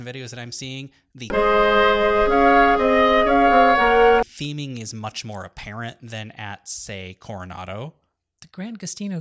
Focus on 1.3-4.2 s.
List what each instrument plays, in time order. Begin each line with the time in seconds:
1.30 bassoon G#3, clarinet G#4, oboe C5, flute D#5
2.26 bassoon C#4, oboe C#5, flute F5
2.78 bassoon C4, oboe D#5, flute D#5
3.25 bassoon C#4, oboe C#5, flute F5
3.50 bassoon C4
3.75 bassoon A#3, clarinet A#4, flute F#5